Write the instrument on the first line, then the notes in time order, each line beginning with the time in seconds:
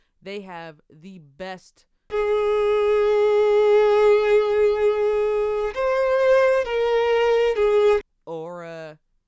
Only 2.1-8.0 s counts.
violin
2.10 G#4
5.74 C5
6.65 A#4
7.55 G#4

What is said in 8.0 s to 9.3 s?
aura